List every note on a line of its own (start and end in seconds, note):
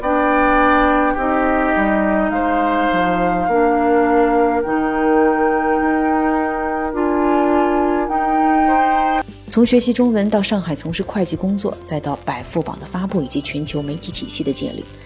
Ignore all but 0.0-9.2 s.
0.00 1.15 B3
0.00 1.18 D4
0.00 1.13 D5
0.00 1.16 G5
1.13 1.74 C4
1.13 3.48 D#4
1.13 2.28 G4
1.13 2.30 D#5
1.75 2.30 G3
2.30 2.88 G#3
2.30 3.50 C5
2.30 4.61 F5
2.91 3.47 F3
3.47 4.63 A#3
3.47 4.64 D4
3.47 8.67 A#4
4.62 5.80 D#3
4.62 6.93 D#4
4.62 6.92 G5
5.81 6.93 D#4
6.93 8.08 D4
6.93 8.08 F4
6.93 8.08 G#5
8.08 9.22 D#4
8.08 9.22 G5
8.67 9.22 C5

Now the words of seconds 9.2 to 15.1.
从学习中文到上海从事会计工作，再到百富榜的发布以及全球媒体体系的建立，